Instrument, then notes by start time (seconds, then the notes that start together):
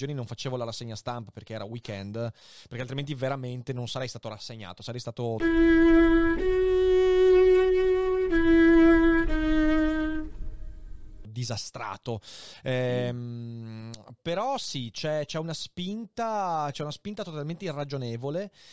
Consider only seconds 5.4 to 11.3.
viola
5.40 E4
6.39 F#4
8.30 E4
9.27 D#4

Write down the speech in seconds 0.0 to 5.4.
giorni non facevo la rassegna stampa perché era weekend, perché altrimenti veramente non sarei stato rassegnato, sarei stato